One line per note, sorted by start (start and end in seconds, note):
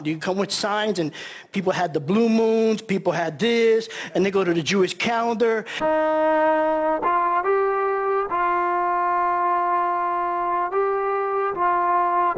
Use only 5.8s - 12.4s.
5.80 7.01 D#4
7.03 7.44 F4
7.44 8.26 G4
8.30 10.71 F4
10.71 11.53 G4
11.54 12.36 F4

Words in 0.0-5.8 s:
You come with signs and people had the blue moons, people had this, and they go to the Jewish calendar,